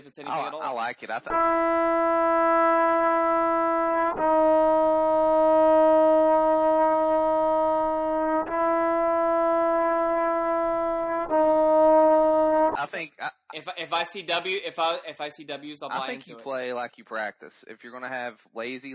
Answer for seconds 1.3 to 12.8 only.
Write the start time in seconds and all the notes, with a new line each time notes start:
1.30 E4
4.17 D#4
8.46 E4
11.29 D#4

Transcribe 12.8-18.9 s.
I think I, if if I see W if I if I see W's, I'll buy I think into you it. play like you practice. If you're going to have lazy,